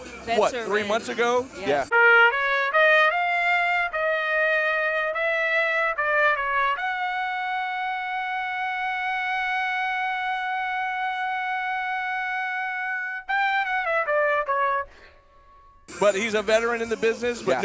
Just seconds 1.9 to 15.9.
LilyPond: \new Staff \with { instrumentName = "trumpet" } { \time 4/4 \tempo 4 = 148 ais'4 cis''4 dis''4 f''4~ | f''4 dis''2. | e''2 d''4 cis''4 | fis''1~ |
fis''1~ | fis''1~ | fis''1 | g''4 fis''8 e''8 d''4 cis''4 | }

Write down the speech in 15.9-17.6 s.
Yeah. But he's a veteran in the business, but Yeah.